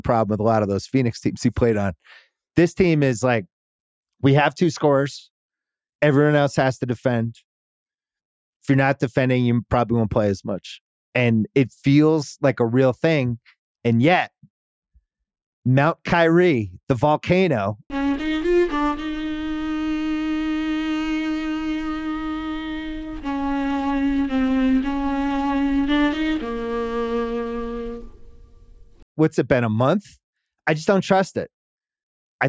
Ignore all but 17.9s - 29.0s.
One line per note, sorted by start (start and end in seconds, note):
17.90 18.17 C#4
18.19 18.43 D#4
18.43 18.69 F4
18.70 18.96 D4
18.97 23.22 D#4
23.22 24.28 C#4
24.28 24.81 C4
24.83 25.87 C#4
25.87 26.13 D4
26.13 26.39 D#4
26.41 28.00 A#3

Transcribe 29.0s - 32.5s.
what's it been, a month? I just don't trust it. I